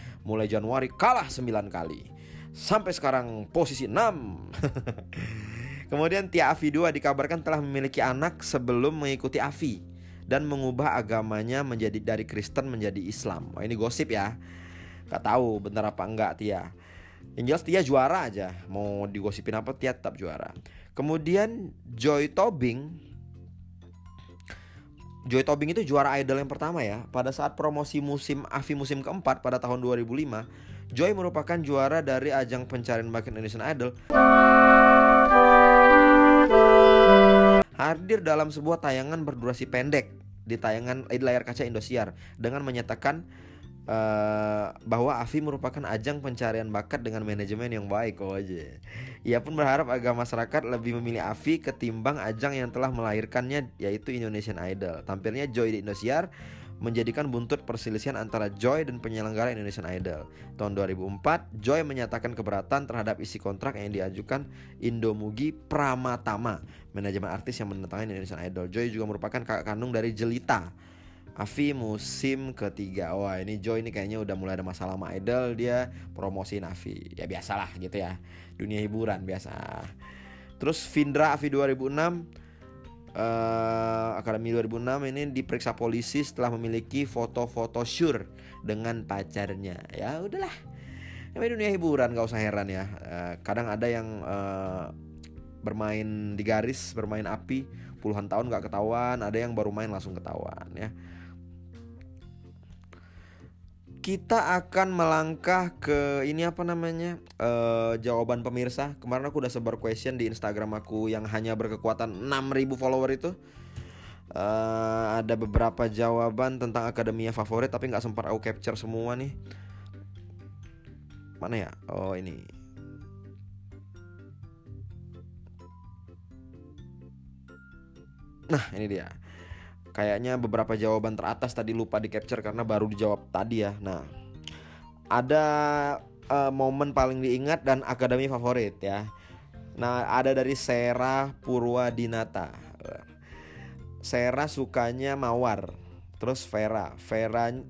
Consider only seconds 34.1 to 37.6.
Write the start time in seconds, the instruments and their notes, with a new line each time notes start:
34.10 clarinet A3, bassoon C4, oboe F#4, flute D5
35.29 clarinet B3, bassoon B3, oboe G4
35.89 clarinet D4
36.47 bassoon A3, clarinet G4, oboe B4, flute E5
37.05 bassoon G3